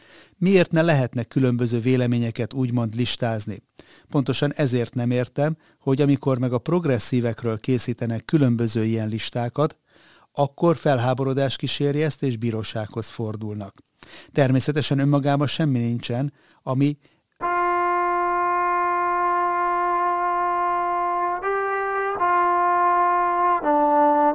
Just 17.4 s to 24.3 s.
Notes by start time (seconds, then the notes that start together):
17.41 F4
21.42 G4
22.19 F4
23.62 D4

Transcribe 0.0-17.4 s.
Miért ne lehetne különböző véleményeket úgymond listázni? Pontosan ezért nem értem, hogy amikor meg a progresszívekről készítenek különböző ilyen listákat, akkor felháborodás kíséri ezt, és bírósághoz fordulnak. Természetesen önmagában semmi nincsen, ami